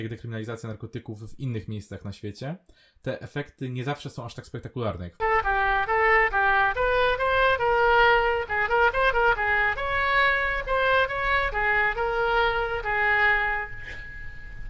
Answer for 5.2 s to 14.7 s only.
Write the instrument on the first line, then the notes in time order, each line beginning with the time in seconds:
oboe
5.20 A4
5.44 G4
5.87 A4
6.31 G4
6.75 B4
7.18 C5
7.58 A#4
8.48 G#4
8.69 A#4
8.93 C5
9.13 A#4
9.36 G#4
9.76 C#5
10.66 C5
11.08 C#5
11.52 G#4
11.96 A#4
12.83 G#4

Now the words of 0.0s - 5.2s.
jak dekryminalizacja narkotyków w innych miejscach na świecie, te efekty nie zawsze są aż tak spektakularne jak w